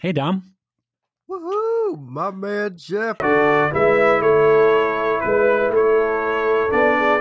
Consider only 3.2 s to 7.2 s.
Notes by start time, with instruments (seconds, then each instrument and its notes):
3.20 tuba D3, trombone F#4, horn A4, trumpet D5
3.70 tuba G#3, trombone E4, horn B4, trumpet E5
4.20 tuba A3, horn A4, trumpet C#5
5.20 tuba G#3, trumpet B4, horn B4
5.68 tuba A3, horn A4
5.75 trumpet C#5
6.70 tuba B3, trombone D4, trumpet D5
6.97 horn G#4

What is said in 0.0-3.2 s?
Hey, Dom. Woohoo, my man Jeff.